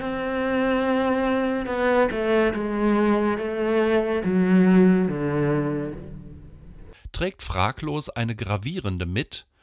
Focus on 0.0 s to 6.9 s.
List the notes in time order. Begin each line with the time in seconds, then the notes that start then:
0.00 C4
1.66 B3
2.11 A3
2.54 G#3
3.37 A3
4.24 F#3
5.08 D3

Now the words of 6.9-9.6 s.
trägt fraglos eine gravierende mit,